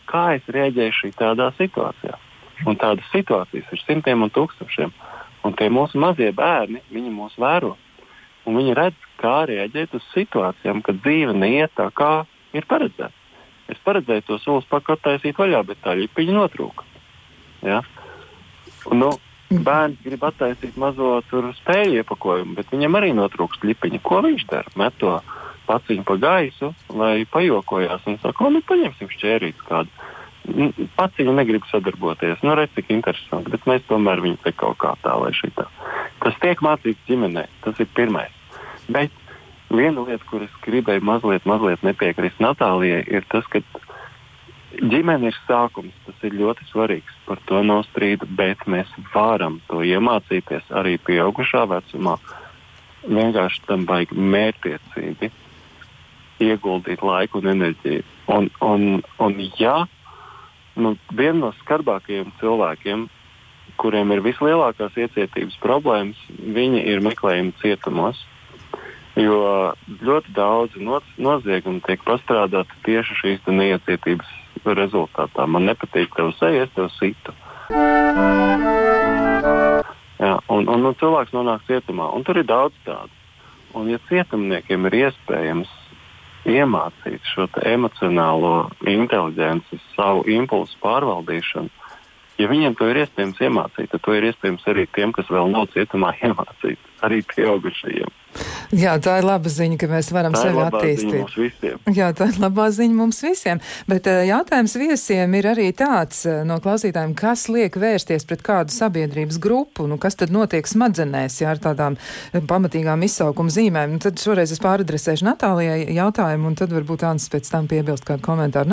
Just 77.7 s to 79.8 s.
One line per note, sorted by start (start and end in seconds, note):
77.70 78.15 D4
77.70 78.78 D4
77.70 78.13 A4
77.70 78.12 F#5
78.14 78.57 G3
78.14 78.57 B4
78.14 78.35 E5
78.36 78.46 F#5
78.47 78.57 G5
78.57 79.00 A3
78.57 79.21 A4
78.57 79.41 E5
78.78 78.99 B3
79.00 79.40 A2
79.00 79.41 C#4
79.23 79.42 G4
79.40 79.82 D3
79.40 79.82 A3
79.40 79.82 F#4
79.40 79.82 D5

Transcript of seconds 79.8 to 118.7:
Ja, un, un, un cilvēks nonāk cietumā, un tur ir daudz tādu. Un, ja cietumniekiem ir iespējams iemācīt šo emocionālo inteligenci, savu impulsu pārvaldīšanu, ja viņiem to ir iespējams iemācīt, tad to ir iespējams arī tiem, kas vēl nav cietumā iemācīt, arī pieaugušajiem. Jā, tā ir laba ziņa, ka mēs varam sevi attīstīt. Jā, tā ir labā ziņa mums visiem. Bet eh, jautājums viesiem ir arī tāds eh, no klausītājiem, kas liek vērsties pret kādu sabiedrības grupu, nu kas tad notiek smadzenēs, ja ar tādām eh, pamatīgām izsaukuma zīmēm. Nu, tad šoreiz es pāradresēšu Natālijai jautājumu, un tad varbūt Ants pēc tam piebilst kādu komentāru.